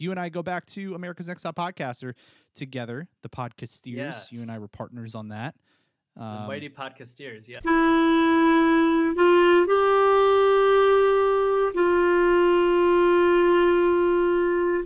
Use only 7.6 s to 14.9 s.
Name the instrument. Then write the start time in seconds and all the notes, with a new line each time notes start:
clarinet
7.64 E4
9.15 F4
9.66 G4
11.74 F4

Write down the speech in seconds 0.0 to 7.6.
You and I go back to America's Next Top Podcaster together, the Podcasteers. Yes. You and I were partners on that. Um, Mighty Podcasteers, yes.